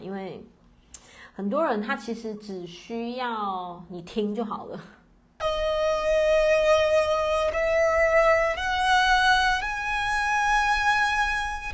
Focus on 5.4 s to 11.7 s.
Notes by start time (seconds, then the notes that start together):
5.40 D#5
7.52 E5
8.56 F#5
9.62 G#5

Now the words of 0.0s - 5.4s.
因为很多人他其实只需要你听就好了。